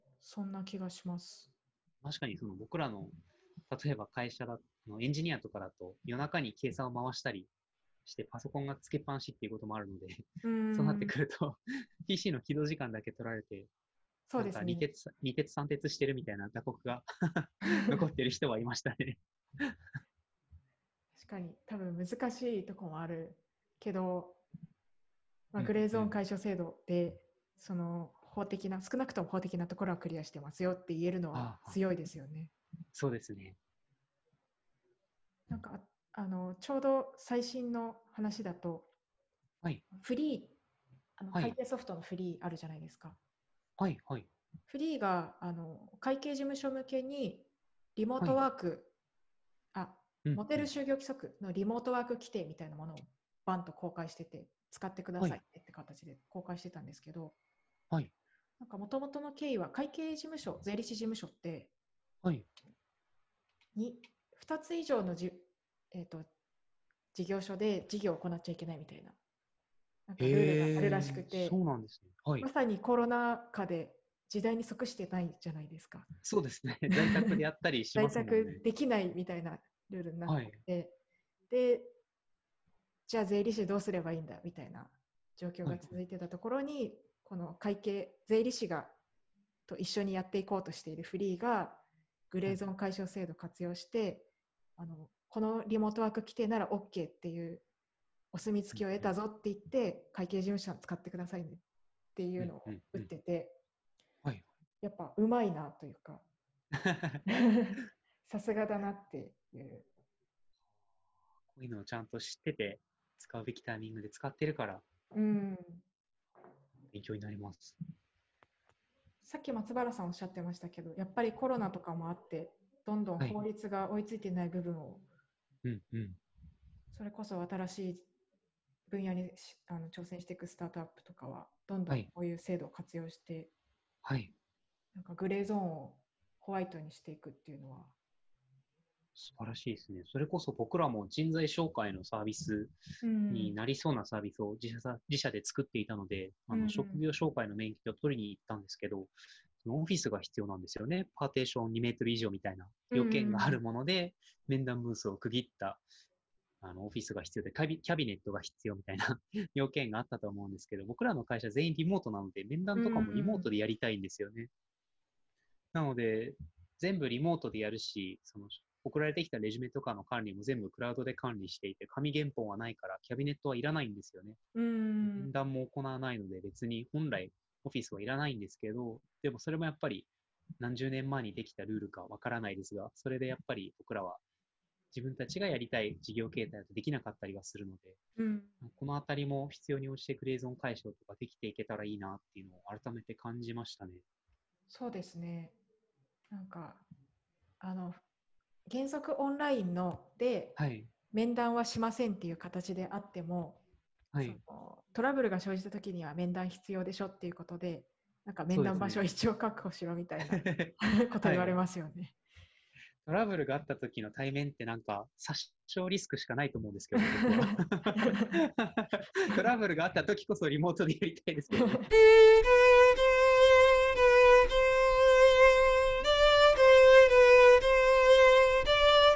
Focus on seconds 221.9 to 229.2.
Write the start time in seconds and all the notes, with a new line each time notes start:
221.91 A4
222.43 B4
222.96 C5
223.95 B4
224.49 C5
226.04 D5
226.57 C5
227.08 B4
227.61 C5
228.66 D5